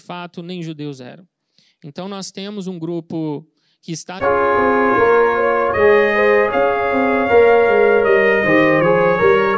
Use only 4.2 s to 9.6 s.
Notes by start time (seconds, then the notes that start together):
4.20 C#4 F4 G#4 C#5
4.56 C4
4.97 A#3 A#4
5.36 C#5
5.72 G#3 G#4 D#5
6.14 C5
6.48 C#4 C#5 F5
6.91 C4
7.28 A#3 A#4
7.67 G#3
8.04 G3 D#5
8.43 D#3 G4 C5
8.80 F3 G#4 C#5
9.18 G3 A#4